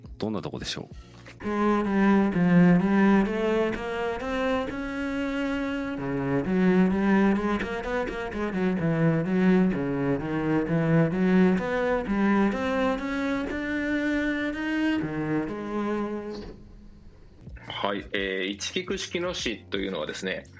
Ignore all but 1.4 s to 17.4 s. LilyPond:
\new Staff \with { instrumentName = "cello" } { \time 4/4 \tempo 4 = 128 gis4 g4 f4 g4 | a4 ais4 c'4 cis'4~ | cis'4.~ cis'16 cis4 fis4 g16~ | g8. gis8 ais8 b8 ais8 gis8 fis8 e16~ |
e8. fis4 cis4 dis4 e16~ | e8. fis4 b4 g4 c'16~ | c'8. cis'4 d'2~ d'16 | dis'4 dis4 gis2 | }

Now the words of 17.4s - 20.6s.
はい、えー、一菊式の市というのはですね